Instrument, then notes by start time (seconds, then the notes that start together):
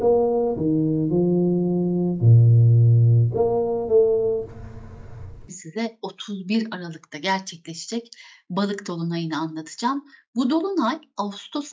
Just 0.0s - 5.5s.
tuba
0.00 A#3
0.56 D#3
1.09 F3
2.20 A#2
3.34 A#3
3.88 A3